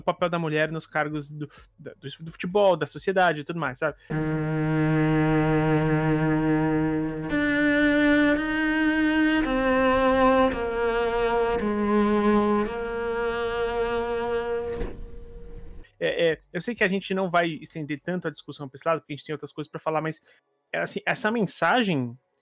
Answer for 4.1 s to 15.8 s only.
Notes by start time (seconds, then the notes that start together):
4.10 D#3
7.29 D4
8.37 D#4
9.44 C4
10.52 A#3
11.60 G#3
12.66 A#3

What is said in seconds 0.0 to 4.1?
papel da mulher nos cargos do, do, do futebol, da sociedade e tudo mais, sabe?